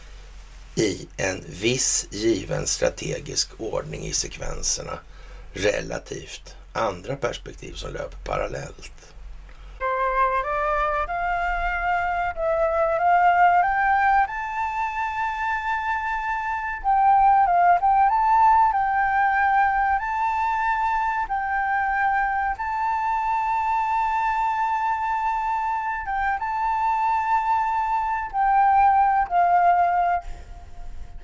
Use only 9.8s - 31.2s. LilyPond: \new Staff \with { instrumentName = "flute" } { \time 4/4 \tempo 4 = 94 c''4 d''4 f''2 | e''4 f''4 g''4 a''4~ | a''2. g''4 | f''8 g''8 a''4 g''2 |
a''2 g''2 | a''1~ | a''4. g''8 a''2~ | a''4 g''4. f''4. | }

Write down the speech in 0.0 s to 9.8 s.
i en viss given strategisk ordning i sekvenserna relativt andra perspektiv som löper parallellt.